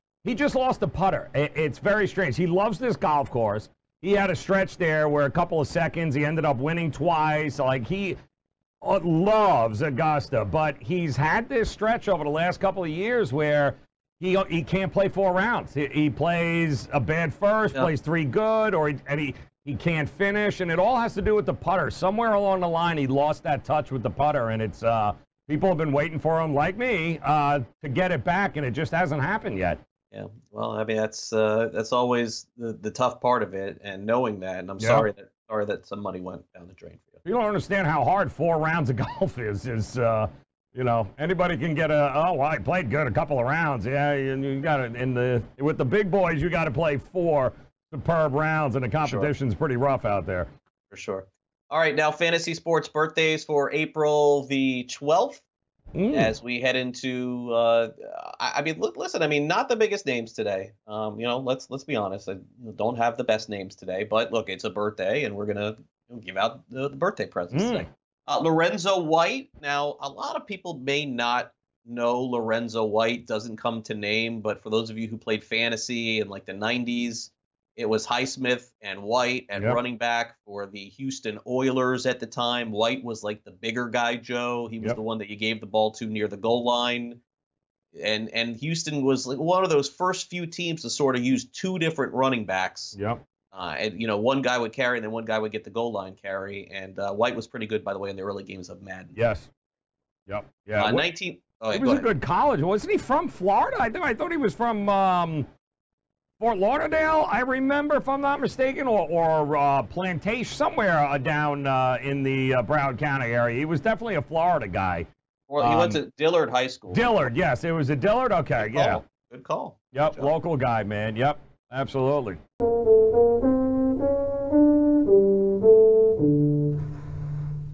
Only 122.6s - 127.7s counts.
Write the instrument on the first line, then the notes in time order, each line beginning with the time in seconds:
tuba
122.60 A#3
122.84 A3
123.13 A#3
123.41 C4
123.99 C#4
124.50 D4
125.06 G3
125.62 A3
126.19 D3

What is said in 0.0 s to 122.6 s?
he just lost a putter. It's very strange. He loves this golf course. He had a stretch there where a couple of seconds he ended up winning twice. Like he uh, loves Augusta, but he's had this stretch over the last couple of years where he he can't play four rounds. He, he plays a bad first, Yeah. plays three good, or he, and he he can't finish, and it all has to do with the putter. Somewhere along the line, he lost that touch with the putter, and it's uh, people have been waiting for him, like me, uh, to get it back, and it just hasn't happened yet. Yeah. Well, I mean that's uh, that's always the, the tough part of it, and knowing that. And I'm Yeah. sorry that sorry that some money went down the drain for you. You don't understand how hard four rounds of golf is. Is uh, you know anybody can get a oh well, I played good a couple of rounds. Yeah, and you got it in the with the big boys. You got to play four superb rounds, and the competition's pretty rough out there. for sure. All right, now fantasy sports birthdays for April the 12th. Mm. as we head into uh I, I mean look listen i mean not the biggest names today um you know let's let's be honest i don't have the best names today but look it's a birthday and we're gonna give out the, the birthday presents Mm. today uh, lorenzo white now a lot of people may not know lorenzo white doesn't come to name but for those of you who played fantasy in like the 90s it was highsmith and white at Yep. running back for the houston oilers at the time white was like the bigger guy joe he was Yep. the one that you gave the ball to near the goal line and and houston was like one of those first few teams to sort of use two different running backs Yep. uh, and you know one guy would carry and then one guy would get the goal line carry and uh, white was pretty good by the way in the early games of madden Yes. Yep. Yeah. uh, What- 19 oh, he was go a good college. Wasn't he from Florida? I, th- I thought he was from um, Fort Lauderdale. I remember, if I'm not mistaken, or, or uh, Plantation, somewhere uh, down uh, in the uh, Broward County area. He was definitely a Florida guy. well, he went um, to dillard high school Dillard, yes, it was a Dillard. Okay, Good yeah, call. good call yep, Good local guy, man. Yep, absolutely.